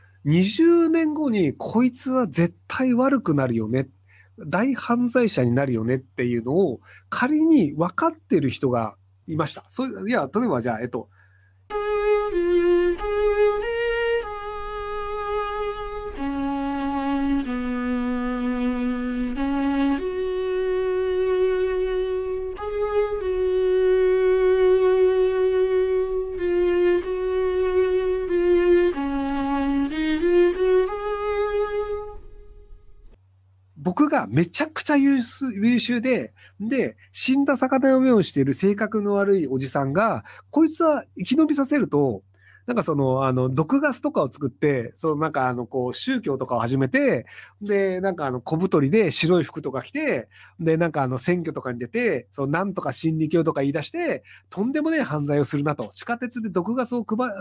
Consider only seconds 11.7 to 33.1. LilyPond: \new Staff \with { instrumentName = "viola" } { \time 4/4 \tempo 4 = 94 gis'4 f'4 gis'4 ais'4 | gis'2. cis'4~ | cis'4 b2. | cis'4 fis'2.~ |
fis'4 gis'4 fis'2~ | fis'2. f'4 | fis'2 f'4 cis'4~ | cis'8 dis'8 f'8 fis'8 gis'2 | }